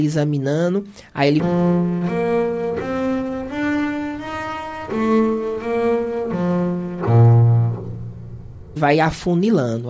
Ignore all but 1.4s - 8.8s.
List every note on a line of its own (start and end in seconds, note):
1.40 2.07 F3
2.07 2.78 A#3
2.80 3.50 C4
3.50 4.19 D4
4.19 4.89 D#4
4.91 5.61 A3
5.61 6.31 A#3
6.31 7.01 F3
7.05 7.76 A#2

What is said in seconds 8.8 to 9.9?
vai afunilando.